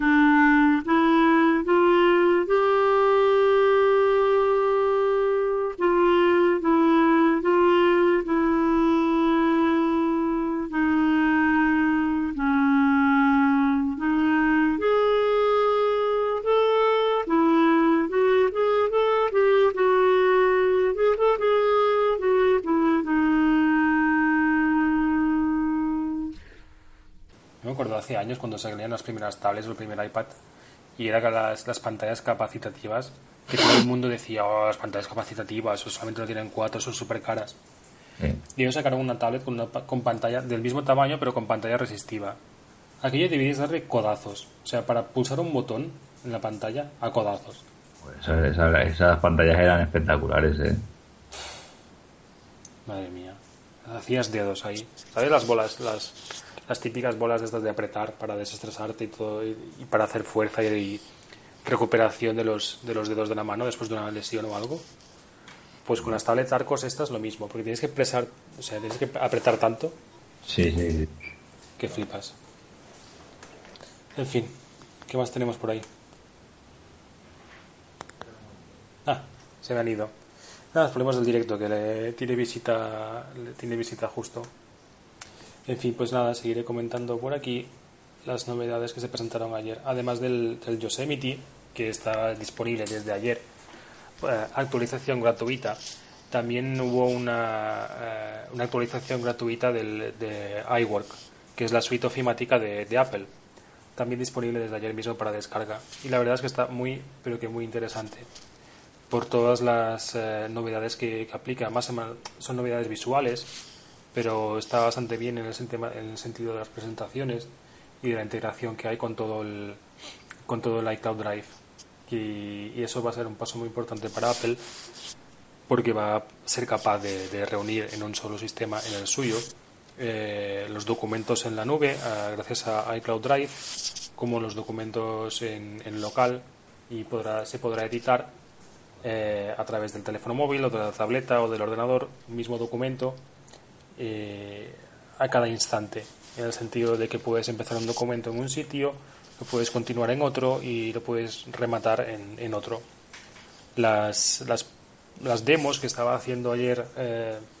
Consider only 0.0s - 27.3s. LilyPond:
\new Staff \with { instrumentName = "clarinet" } { \time 4/4 \tempo 4 = 73 d'4 e'4 f'4 g'4~ | g'2. f'4 | e'4 f'4 e'2~ | e'4 dis'2 cis'4~ |
cis'4 dis'4 gis'2 | a'4 e'4 fis'8 gis'8 a'8 g'8 | fis'4. gis'16 a'16 gis'4 fis'8 e'8 | dis'1 | }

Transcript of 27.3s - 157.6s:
me acuerdo hace años cuando salían las primeras tablets o el primer iPad y era que las, las pantallas capacitativas, que todo el mundo decía, oh, las pantallas capacitativas, solamente lo tienen cuatro, son súper caras. Y ellos sacaron una tablet con, una, con pantalla del mismo tamaño, pero con pantalla resistiva. Aquello deberías darle codazos. O sea, para pulsar un botón en la pantalla, a codazos. Pues esas, pantallas eran espectaculares, ¿eh? Madre mía. Hacías dedos ahí. ¿Sabes las bolas, las, las típicas bolas estas de apretar para desestresarte y todo, y, para hacer fuerza y, recuperación de los, de los dedos de la mano después de una lesión o algo? Pues con las tablets arcos estas lo mismo, porque tienes que presar, o sea, tienes que apretar tanto. Sí, sí, sí. Que flipas. En fin, ¿qué más tenemos por ahí? Ah, se me han ido. Nada, los problemas del directo, que le tiene visita, le tiene visita justo. En fin, pues nada, seguiré comentando por aquí las novedades que se presentaron ayer. Además del, Yosemite, que está disponible desde ayer, eh, actualización gratuita. También hubo una, eh, una actualización gratuita del, de iWork, que es la suite ofimática de, de Apple también disponible desde ayer mismo para descarga. Y la verdad es que está muy, pero que muy interesante por todas las eh, novedades que, aplica. Más son novedades visuales, pero está bastante bien en el, en el sentido de las presentaciones y de la integración que hay con todo el, con todo el iCloud Drive. Y, eso va a ser un paso muy importante para Apple porque va a ser capaz de, de reunir en un solo sistema, en el suyo, eh, los documentos en la nube eh, gracias a iCloud Drive como los documentos en, local y podrá, se podrá editar eh, a través del teléfono móvil o de la tableta o del ordenador mismo documento a cada instante, en el sentido de que puedes empezar un documento en un sitio, lo puedes continuar en otro y lo puedes rematar en, en otro. Las, las, las, demos que estaba haciendo ayer